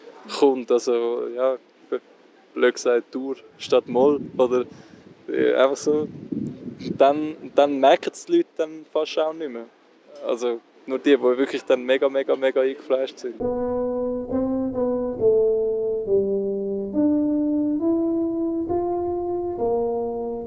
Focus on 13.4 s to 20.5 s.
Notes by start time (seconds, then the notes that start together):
13.40 B3
14.30 C4
14.73 B3
15.19 A3
16.06 G3
16.93 D4
17.79 E4
18.69 F4
19.58 A#3